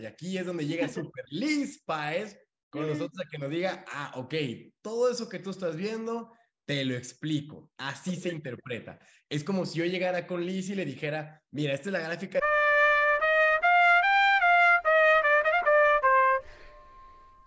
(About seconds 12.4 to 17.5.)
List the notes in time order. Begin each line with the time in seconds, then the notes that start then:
12.40 D5
13.20 D#5
13.62 F5
14.02 G5
14.40 F5
14.84 D#5
15.22 D5
15.44 D#5
15.52 F5
15.64 D5
16.02 C5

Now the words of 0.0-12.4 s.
Y aquí es donde llega Super Liz Paez con nosotros a que nos diga, ah, ok, todo eso que tú estás viendo, te lo explico. Así se interpreta. Es como si yo llegara con Liz y le dijera, mira, esta es la gráfica